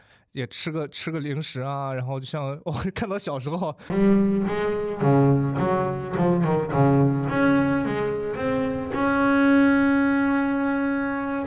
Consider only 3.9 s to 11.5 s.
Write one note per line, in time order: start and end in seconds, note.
3.90 4.46 G3
4.47 5.01 G#3
5.01 5.57 C#3
5.59 6.15 F#3
6.16 6.44 F3
6.44 6.72 D#3
6.72 7.28 C#3
7.29 7.85 C#4
7.85 8.36 G#3
8.36 8.92 C4
8.93 11.46 C#4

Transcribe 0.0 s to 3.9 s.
也吃个吃个零食啊，然后就像我看到小时候